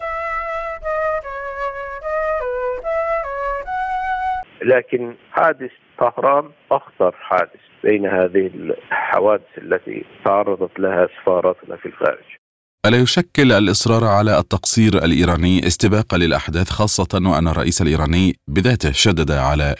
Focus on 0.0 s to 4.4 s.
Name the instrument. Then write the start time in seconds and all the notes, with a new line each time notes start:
flute
0.00 E5
0.81 D#5
1.22 C#5
2.01 D#5
2.40 B4
2.83 E5
3.23 C#5
3.64 F#5